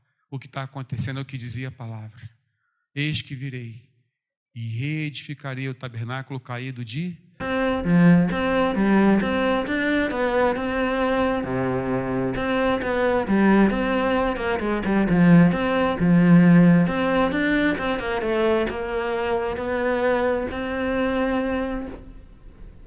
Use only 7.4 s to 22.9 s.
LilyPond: \new Staff \with { instrumentName = "cello" } { \time 4/4 \tempo 4 = 133 c'4 f4 c'4 g4 | c'4 d'4 b4 c'4~ | c'4 c2 c'4 | b4 g4 c'4. ais8 |
gis8 g8 f4 c'4 f4~ | f4 c'4 d'4 c'8 ais8 | a4 ais2 b4~ | b4 c'2. | }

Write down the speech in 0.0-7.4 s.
o que está acontecendo é o que dizia a palavra. Eis que virei e reedificarei o tabernáculo caído de